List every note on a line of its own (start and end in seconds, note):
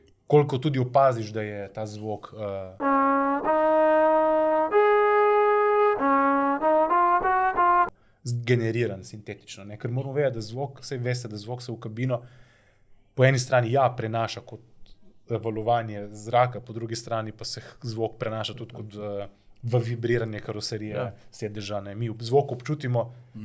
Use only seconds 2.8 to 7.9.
2.80 3.43 C#4
3.45 4.71 D#4
4.71 5.97 G#4
5.98 6.60 C#4
6.60 6.89 D#4
6.89 7.21 F4
7.23 7.54 F#4
7.56 7.88 F4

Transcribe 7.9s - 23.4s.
generiran sintetično. Ne? Ker moramo vedeti, da zvok, vse veste, da zvok se v kabino po eni strani ja prenaša kot valovanje zraka, po drugi strani pa se zvok prenaša tudi kot uh, v vibriranje karoserije, ja. sedeža. Ne? Mi zvok občutimo mm.